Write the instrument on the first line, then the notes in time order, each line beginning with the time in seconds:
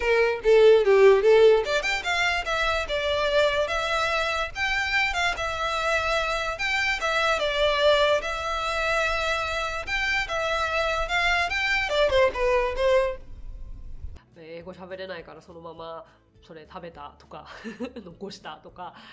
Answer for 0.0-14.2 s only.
violin
0.00 A#4
0.43 A4
0.84 G4
1.22 A4
1.65 D5
1.82 G5
2.03 F5
2.45 E5
2.88 D5
3.67 E5
4.55 G5
5.13 F5
5.36 E5
6.58 G5
7.01 E5
7.39 D5
8.21 E5
9.86 G5
10.28 E5
11.08 F5
11.49 G5
11.89 D5
12.10 C5
12.33 B4
12.76 C5